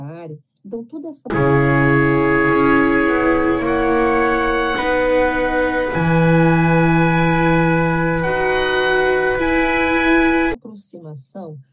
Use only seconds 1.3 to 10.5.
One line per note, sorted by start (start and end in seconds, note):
1.30 2.49 C#3
1.30 4.75 E4
1.30 3.62 G#4
1.30 3.64 C#5
2.49 3.06 C#4
3.06 3.59 B3
3.59 4.74 A#3
3.59 4.77 C#5
3.66 5.93 F#5
4.75 5.93 B3
4.75 5.90 D#4
4.75 10.54 B4
5.93 8.25 E3
5.93 8.24 E4
5.93 8.22 G#5
8.22 9.37 D#4
8.22 9.39 F#4
8.22 9.37 F#5
9.37 10.53 E4
9.37 10.54 E4
9.37 10.55 G#5